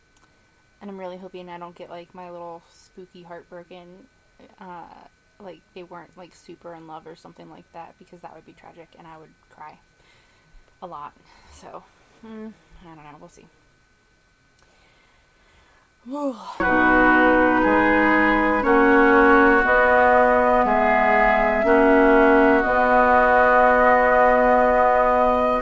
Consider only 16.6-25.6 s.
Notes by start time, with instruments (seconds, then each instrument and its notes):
16.60 clarinet D#4, oboe F#4, flute B4
16.66 bassoon B2
17.62 bassoon G#3, oboe G#4
18.60 bassoon A#3, clarinet C#4, oboe F#4, flute C#5
19.63 clarinet B3, bassoon B3, flute D#5
20.64 bassoon G#3, oboe G#4, flute E5
21.63 bassoon A#3, clarinet C#4, oboe F#4
22.62 clarinet B3, bassoon B3, flute D#5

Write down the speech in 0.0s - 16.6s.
and I'm really hoping I don't get like my little spooky heartbroken. Uh, like they weren't like super in love or something like that because that would be tragic and I would cry a lot. So, mm, I don't know. We'll see. Whew.